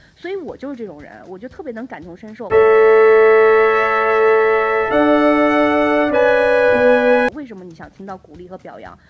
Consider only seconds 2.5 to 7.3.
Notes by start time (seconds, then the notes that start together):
2.50 A3 A4 C#5 E5
4.90 D4 D5 F#5
6.09 C#4 B4 G#5
6.72 B3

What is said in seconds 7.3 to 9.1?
为什么你想听到鼓励和表扬？